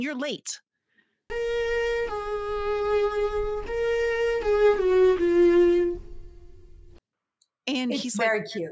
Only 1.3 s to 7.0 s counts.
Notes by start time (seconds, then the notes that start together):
1.30 A#4
2.08 G#4
3.67 A#4
4.42 G#4
4.78 F#4
5.17 F4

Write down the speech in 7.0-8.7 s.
And it's he's very like, cute.